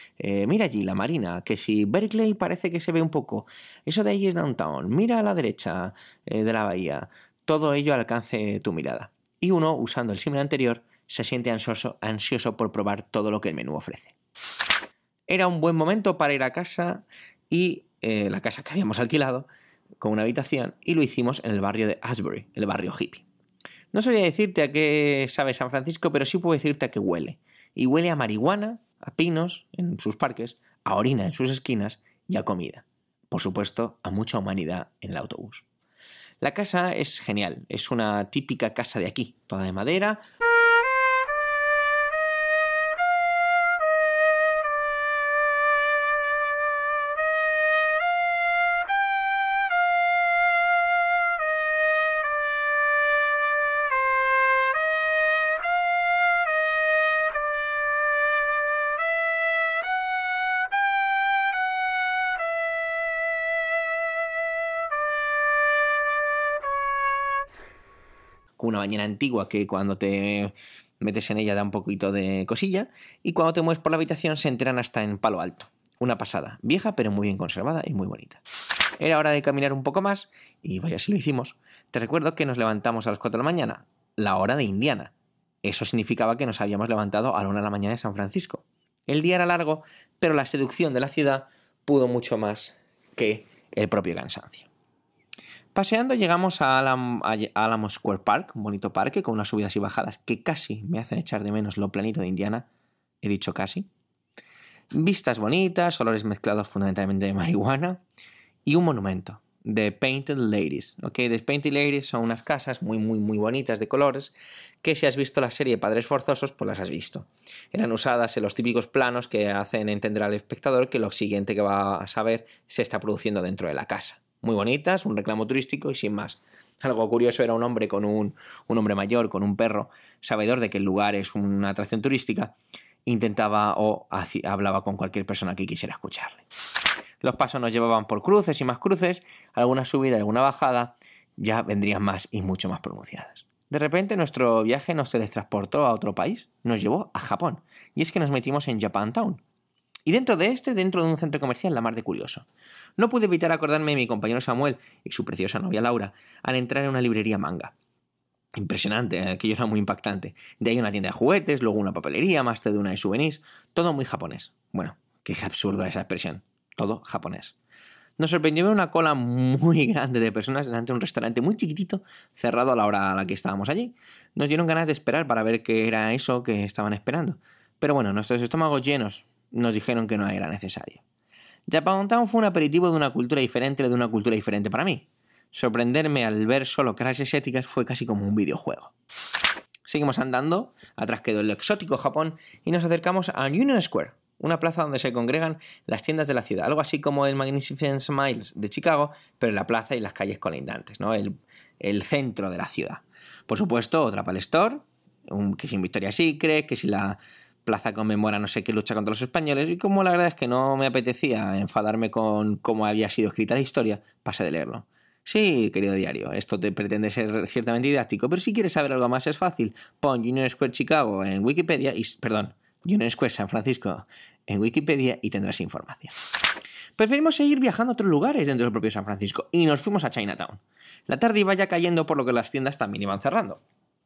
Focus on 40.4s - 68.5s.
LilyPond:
\new Staff \with { instrumentName = "trumpet" } { \time 4/4 \tempo 4 = 71 ais'8 c''8 d''4 dis''4 f''4 | dis''4 d''2. | dis''4 f''4 g''4 f''4~ | f''4 dis''4 d''2 |
c''4 dis''4 f''4 dis''4 | d''2 e''4 fis''4 | g''4 fis''4 e''2~ | e''4 d''2 cis''4 | }